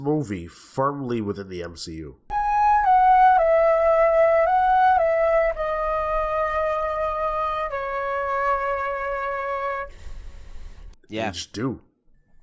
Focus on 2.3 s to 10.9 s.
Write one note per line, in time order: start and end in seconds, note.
2.30 2.84 G#5
2.84 3.38 F#5
3.38 4.46 E5
4.46 4.98 F#5
4.98 5.52 E5
5.55 7.70 D#5
7.70 9.88 C#5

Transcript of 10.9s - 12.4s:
Yeah. They just do.